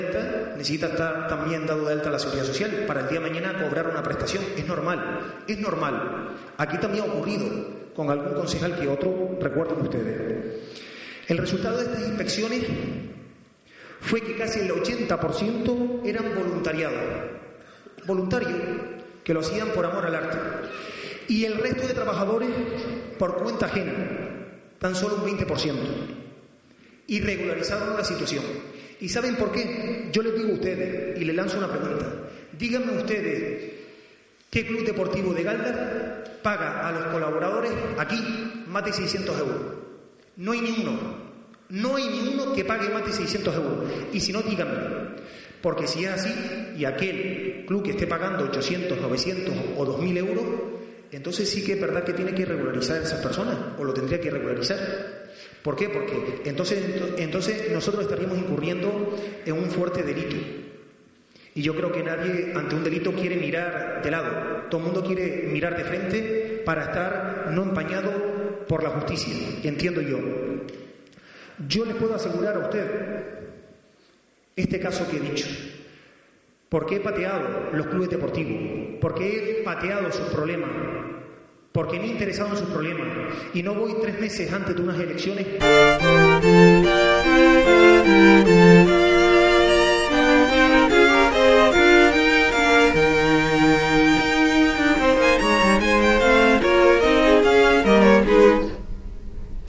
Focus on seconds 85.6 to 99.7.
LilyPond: <<
  \new Staff \with { instrumentName = "violin" } { \time 4/4 \tempo 4 = 147 f''4 g''4 a''4 g''4~ | g''4 f''4 g''4 a''4 | f''2 ais''4 g''4~ | g''4 f''4 dis''4 f''4 |
g''4 f''4 g''2~ | g''2.~ g''8 gis''8 | ais''4 gis''8 g''8 f''4 cis''4 | dis''4 f''4 dis''8 cis''8 b'4 | }
  \new Staff \with { instrumentName = "violin" } { \time 4/4 d''4 c''8 ais'8 a'4 d''4 | c''2 ais'4 a'4 | d''1 | c''8 ais'8 gis'8 ais'8 c''4 ais'4~ |
ais'1~ | ais'2. c''4 | cis''4 c''2 ais'4~ | ais'8 gis'4. ais'4 gis'4 | }
  \new Staff \with { instrumentName = "viola" } { \time 4/4 a'4 g'4 f'2 | e'4 f'4 e'4 f'4~ | f'2. d'4 | dis'4 f'8 g'8 gis'4 f'4 |
dis'4 d'4 dis'2~ | dis'1~ | dis'2 c'4 f'4 | dis'4 cis'4 ais4 dis'4 | }
  \new Staff \with { instrumentName = "cello" } { \time 4/4 d4 e4 f4 ais4 | c'4 a4 g4 f4 | ais2. b4 | c'4 cis'4 c'4 d'4 |
dis'4 ais4 dis2~ | dis4 dis'4. d'8 c'8 ais8 | gis8 g8 gis4 a4 ais4 | c'4 cis'4 g4 gis4 | }
>>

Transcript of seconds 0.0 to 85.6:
alta necesita estar también dado de alta a la seguridad social para el día de mañana cobrar una prestación. Es normal, es normal. Aquí también ha ocurrido con algún concejal que otro, recuerden ustedes. El resultado de estas inspecciones fue que casi el 80% eran voluntariados, voluntarios, que lo hacían por amor al arte. Y el resto de trabajadores por cuenta ajena, tan solo un 20% y regularizaron la situación. ¿Y saben por qué? Yo les digo a ustedes y les lanzo una pregunta. Díganme ustedes, ¿qué club deportivo de Galdar paga a los colaboradores aquí más de 600 euros? No hay ni uno. No hay ni uno que pague más de 600 euros. Y si no, díganme. Porque si es así y aquel club que esté pagando 800, 900 o 2.000 euros, entonces sí que es verdad que tiene que regularizar a esas personas o lo tendría que regularizar. ¿Por qué? Porque entonces, entonces nosotros estaríamos incurriendo en un fuerte delito. Y yo creo que nadie ante un delito quiere mirar de lado. Todo el mundo quiere mirar de frente para estar no empañado por la justicia, entiendo yo. Yo les puedo asegurar a usted este caso que he dicho. Porque he pateado los clubes deportivos, porque he pateado sus problemas, porque me he interesado en sus problemas y no voy tres meses antes de unas elecciones,